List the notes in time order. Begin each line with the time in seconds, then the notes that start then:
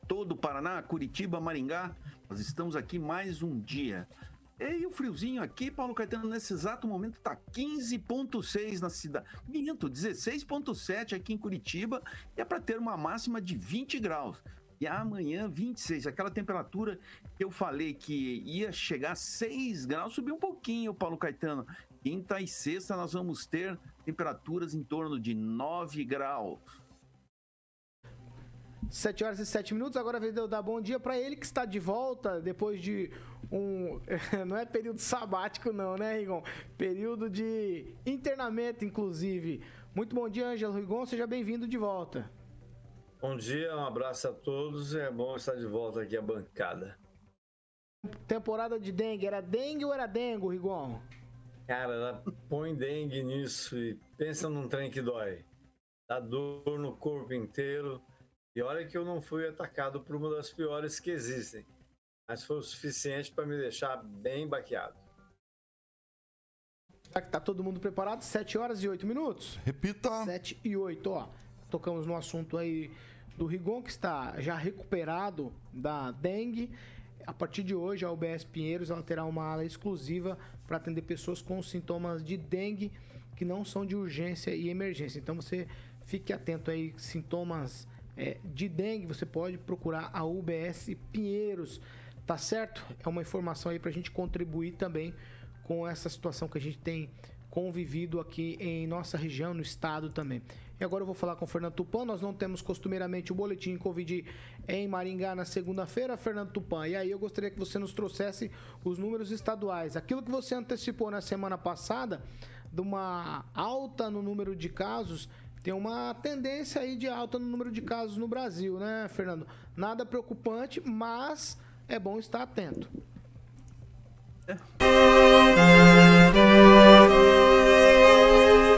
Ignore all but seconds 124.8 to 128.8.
124.80 C4 G4 C5 D#5
125.55 F3 G#4 F5
126.32 G3 G4 B4 D5
127.07 C4 C5 D#5
128.03 G#4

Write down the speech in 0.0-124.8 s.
todo o Paraná, Curitiba, Maringá. Nós estamos aqui mais um dia. E o friozinho aqui, Paulo Caetano, nesse exato momento está 15,6 na cidade. Minto, 16,7 aqui em Curitiba. E é para ter uma máxima de 20 graus. E amanhã, 26. Aquela temperatura que eu falei que ia chegar a 6 graus, subiu um pouquinho, Paulo Caetano. Quinta e sexta nós vamos ter temperaturas em torno de 9 graus. 7 horas e 7 minutos. Agora é de eu dar bom dia para ele que está de volta depois de um. Não é período sabático, não, né, Rigon? Período de internamento, inclusive. Muito bom dia, Ângelo Rigon. Seja bem-vindo de volta. Bom dia, um abraço a todos. É bom estar de volta aqui à bancada. Temporada de dengue. Era dengue ou era dengo, Rigon? Cara, põe dengue nisso e pensa num trem que dói. Dá dor no corpo inteiro. E olha que eu não fui atacado por uma das piores que existem. Mas foi o suficiente para me deixar bem baqueado. Tá todo mundo preparado? 7 horas e 8 minutos? Repita. 7 e 8, ó. Tocamos no assunto aí do Rigon, que está já recuperado da dengue. A partir de hoje, a UBS Pinheiros ela terá uma ala exclusiva para atender pessoas com sintomas de dengue que não são de urgência e emergência. Então você fique atento aí, sintomas é, de dengue, você pode procurar a UBS Pinheiros, tá certo? É uma informação aí para a gente contribuir também com essa situação que a gente tem convivido aqui em nossa região, no estado também. E agora eu vou falar com o Fernando Tupan. Nós não temos costumeiramente o boletim Covid em Maringá na segunda-feira, Fernando Tupan. E aí eu gostaria que você nos trouxesse os números estaduais. Aquilo que você antecipou na semana passada, de uma alta no número de casos, tem uma tendência aí de alta no número de casos no Brasil, né, Fernando? Nada preocupante, mas é bom estar atento. É.